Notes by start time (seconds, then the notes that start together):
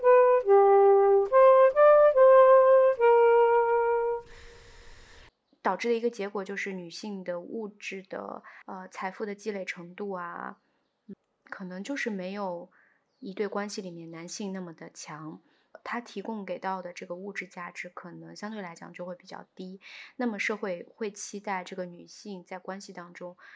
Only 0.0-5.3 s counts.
0.00 B4
0.43 G4
1.30 C5
1.73 D5
2.13 C5
2.97 A#4